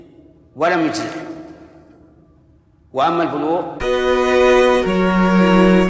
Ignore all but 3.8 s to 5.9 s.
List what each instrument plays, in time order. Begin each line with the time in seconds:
3.80 cello B3, viola F#4, violin B4 D#5
4.81 cello F#3, violin A#4 C#5
5.38 viola E4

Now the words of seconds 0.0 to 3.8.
ولم يجزئه. وأما البلوغ